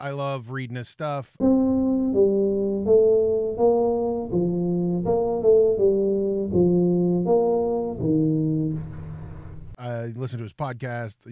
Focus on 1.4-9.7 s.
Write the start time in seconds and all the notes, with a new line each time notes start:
1.40 C4
2.13 G3
2.85 A3
3.57 A#3
4.31 F3
5.05 A#3
5.42 A3
5.78 G3
6.53 F3
7.25 A#3
8.00 D#3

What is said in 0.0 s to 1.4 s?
I love reading his stuff.